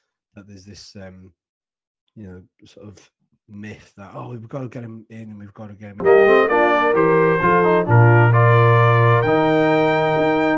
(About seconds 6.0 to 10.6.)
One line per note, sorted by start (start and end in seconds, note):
6.00 6.25 G3
6.00 6.26 A#3
6.00 6.46 G4
6.00 6.48 D#5
6.25 6.48 A3
6.25 6.49 C4
6.48 6.93 A#3
6.48 6.93 D4
6.48 6.73 F4
6.48 6.94 D5
6.73 7.42 A#4
6.93 7.39 E3
6.93 7.39 G4
6.93 7.87 C5
7.42 7.87 F3
7.42 7.63 F4
7.42 7.85 A4
7.63 7.85 D#4
7.85 9.23 A#2
7.85 8.31 D4
7.85 8.29 F4
7.85 8.32 A#4
8.29 9.24 F4
8.29 10.57 A#4
8.29 9.22 D5
9.22 10.15 D#3
9.22 10.57 D#4
9.22 10.57 G5
10.16 10.57 D#4